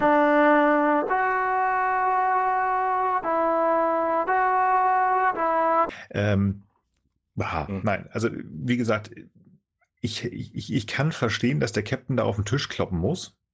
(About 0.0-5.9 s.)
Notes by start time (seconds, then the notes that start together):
0.00 D4
1.09 F#4
3.23 E4
4.27 F#4
5.35 E4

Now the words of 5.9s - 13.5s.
ähm, bah, mhm. Nein, also wie gesagt, ich, ich, ich kann verstehen, dass der Captain da auf den Tisch kloppen muss.